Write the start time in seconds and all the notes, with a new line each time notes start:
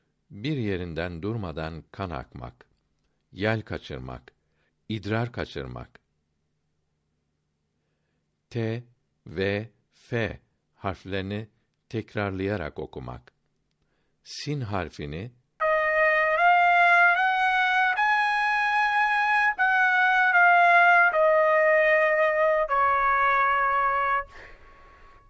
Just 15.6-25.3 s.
15.60 D#5
16.37 F5
17.15 F#5
17.96 G#5
19.57 F#5
20.33 F5
21.12 D#5
22.68 C#5